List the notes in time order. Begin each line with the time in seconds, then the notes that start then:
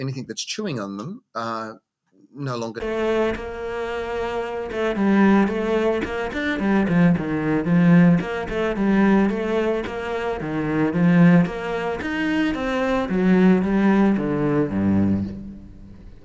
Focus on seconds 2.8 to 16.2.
2.80 A3
3.35 A#3
4.71 A3
4.95 G3
5.47 A3
6.04 A#3
6.33 D4
6.59 G3
6.88 F3
7.17 D#3
7.65 F3
8.20 A#3
8.49 A3
8.76 G3
9.29 A3
9.86 A#3
10.40 D#3
10.93 F3
11.45 A#3
12.01 D#4
12.54 C4
13.08 F#3
13.62 G3
14.17 D3
14.70 G2